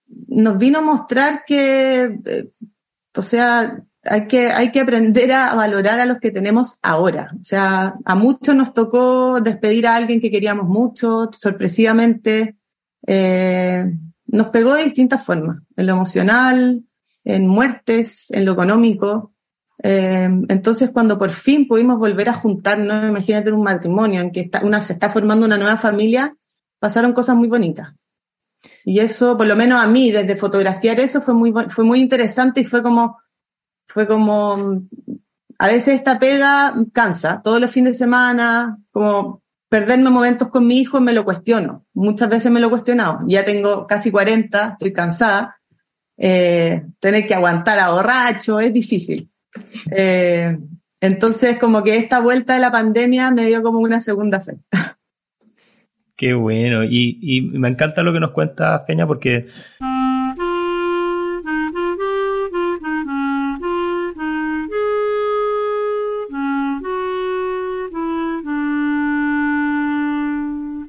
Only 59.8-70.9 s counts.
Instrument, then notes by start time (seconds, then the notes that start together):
clarinet
59.80 C4
60.36 F4
61.43 D#4
61.72 F4
61.96 G4
62.50 F4
62.80 D#4
63.03 C#4
63.59 F4
64.15 D#4
64.68 G#4
66.28 C#4
66.80 F#4
67.91 E4
68.42 D4